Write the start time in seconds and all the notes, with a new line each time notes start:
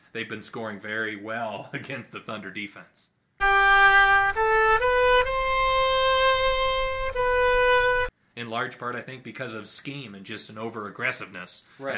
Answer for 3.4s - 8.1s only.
3.40 G4
4.35 A4
4.79 B4
5.25 C5
7.14 B4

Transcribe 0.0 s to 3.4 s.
they've been scoring very well against the Thunder defense